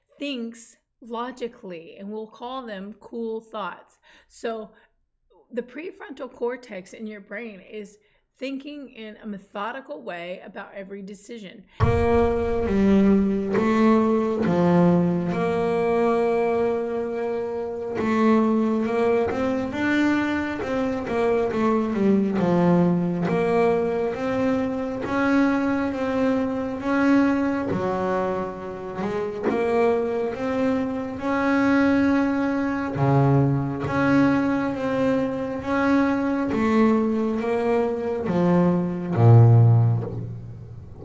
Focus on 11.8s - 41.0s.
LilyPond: \new Staff \with { instrumentName = "double bass" } { \time 4/4 \tempo 4 = 68 ais4 g4 a4 f4 | ais2. a4 | ais8 c'8 d'4 c'8 ais8 a8 g8 | f4 ais4 c'4 cis'4 |
c'4 cis'4 fis4. gis8 | ais4 c'4 cis'2 | cis4 cis'4 c'4 cis'4 | a4 ais4 f4 ais,4 | }